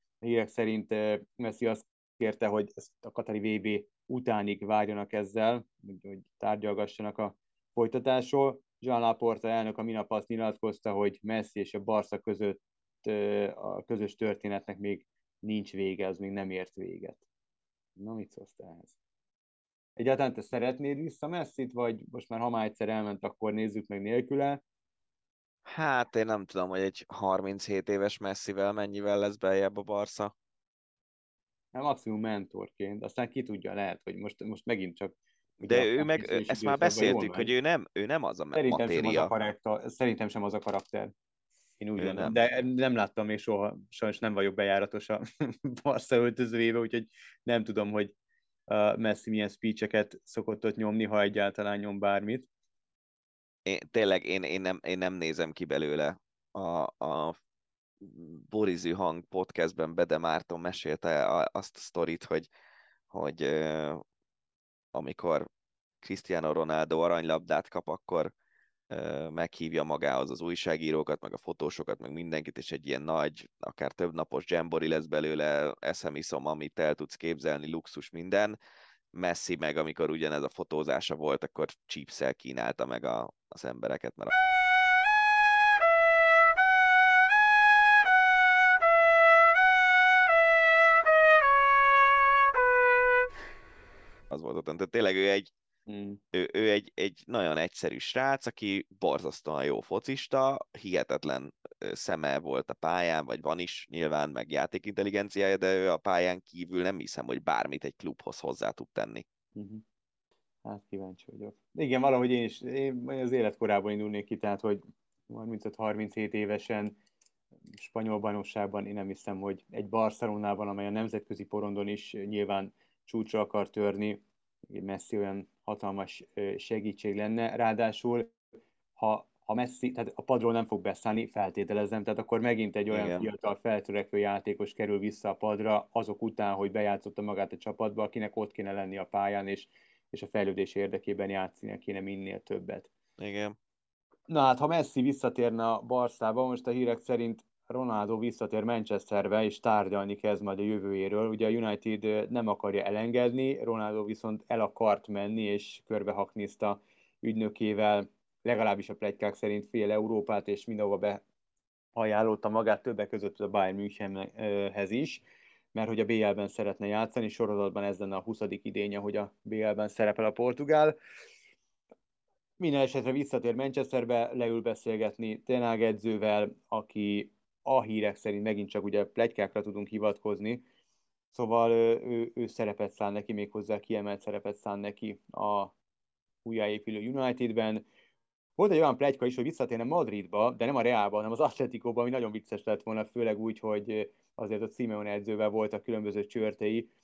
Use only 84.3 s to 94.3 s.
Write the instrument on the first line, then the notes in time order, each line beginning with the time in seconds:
trumpet
84.30 F#5
85.04 G#5
85.80 E5
86.56 F#5
87.29 G#5
88.04 F#5
88.80 E5
89.55 F#5
90.28 E5
91.05 D#5
91.41 C#5
92.54 B4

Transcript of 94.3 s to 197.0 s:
az volt ott. Tehát tényleg ő egy, Mm. ő, ő egy, egy nagyon egyszerű srác, aki borzasztóan jó focista, hihetetlen szeme volt a pályán, vagy van is nyilván, meg játékintelligenciája, de ő a pályán kívül nem hiszem, hogy bármit egy klubhoz hozzá tud tenni. Mhm. Hát kíváncsi vagyok. Igen, valahogy én is, én az életkorában indulnék ki, tehát, hogy 35-37 évesen spanyol bajnokságban én nem hiszem, hogy egy Barcelonában, amely a nemzetközi porondon is nyilván csúcsra akar törni, Messi olyan hatalmas segítség lenne. Ráadásul, ha, ha Messi, tehát a padról nem fog beszállni, feltételezem, tehát akkor megint egy olyan Igen. fiatal feltörekvő játékos kerül vissza a padra, azok után, hogy bejátszotta magát a csapatba, akinek ott kéne lenni a pályán, és, és a fejlődés érdekében játszani kéne minél többet. Igen. Na hát, ha Messi visszatérne a Barszába, most a hírek szerint Ronaldo visszatér Manchesterbe, és tárgyalni kezd majd a jövőjéről. Ugye a United nem akarja elengedni, Ronaldo viszont el akart menni, és körbehaknizta ügynökével, legalábbis a plegykák szerint fél Európát, és mindenhova beajánlotta magát, többek között a Bayern Münchenhez is, mert hogy a BL-ben szeretne játszani, sorozatban ez lenne a 20. idénye, hogy a BL-ben szerepel a portugál. Minden esetre visszatér Manchesterbe, leül beszélgetni Tenag edzővel, aki a hírek szerint megint csak ugye pletykákra tudunk hivatkozni, szóval ő, ő, ő szerepet szán neki, méghozzá kiemelt szerepet szán neki a újjáépülő Unitedben. Volt egy olyan pletyka is, hogy visszatérne Madridba, de nem a Realba, hanem az Atleticóba, ami nagyon vicces lett volna, főleg úgy, hogy azért a Simeone edzővel voltak különböző csörtei